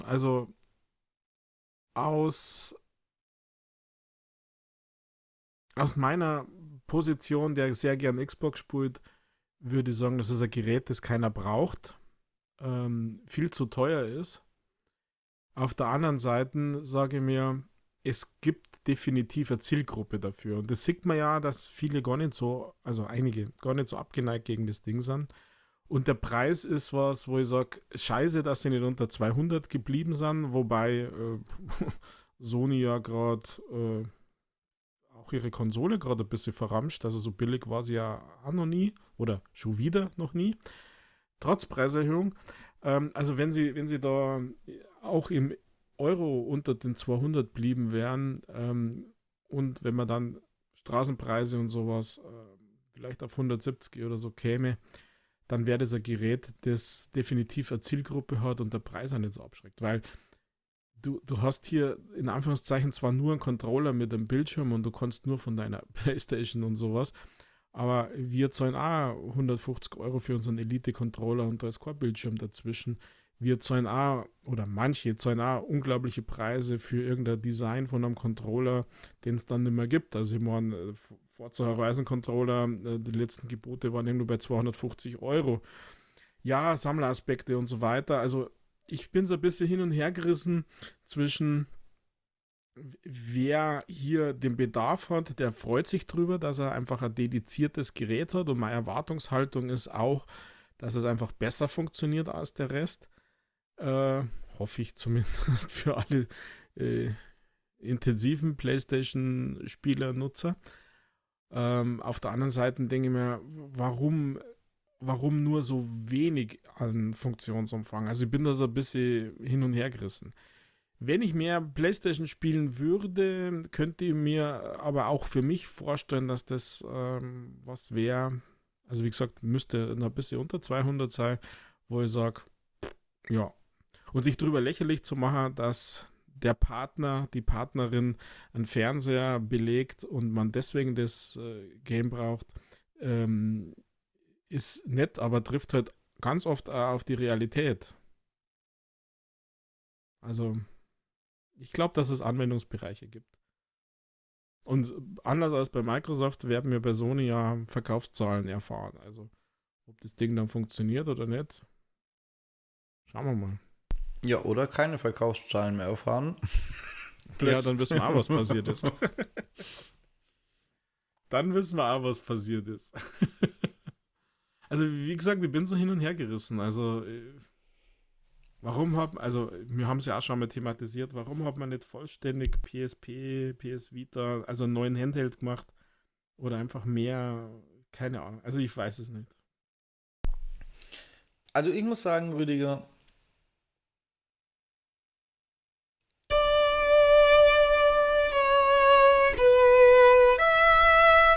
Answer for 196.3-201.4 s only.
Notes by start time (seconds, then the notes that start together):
196.30 D5
198.32 C#5
199.37 B4
200.38 E5